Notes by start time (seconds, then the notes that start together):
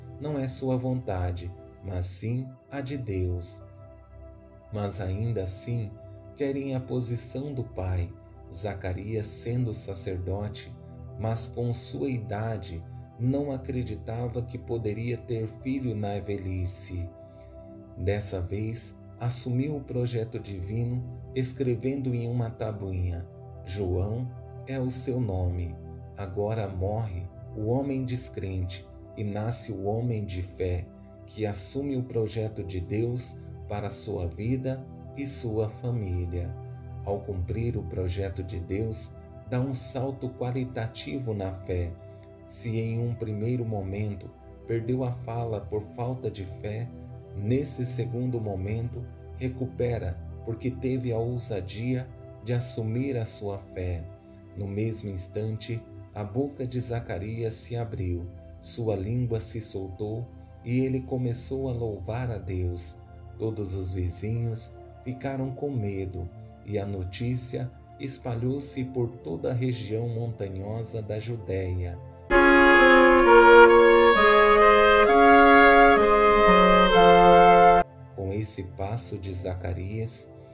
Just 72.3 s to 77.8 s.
72.30 C#4 F4 G#4 C#5
72.78 C4
73.24 A#3 A#4
73.68 C#5
74.14 G#3 G#4 D#5
74.60 C5
75.06 C#4 C#5 F5
75.95 G#3 C5 D#5
76.46 F#3
76.89 F3 A4 F5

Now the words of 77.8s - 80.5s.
Com esse passo de Zacarias,